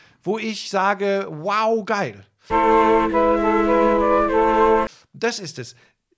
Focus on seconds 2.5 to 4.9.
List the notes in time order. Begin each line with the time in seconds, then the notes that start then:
2.50 A3 E4 A4 C5
3.11 G#3 B4 E5
3.41 A4
3.65 B4
4.00 D5
4.28 A3 A4 C5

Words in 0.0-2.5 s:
wo ich sage, wow, geil.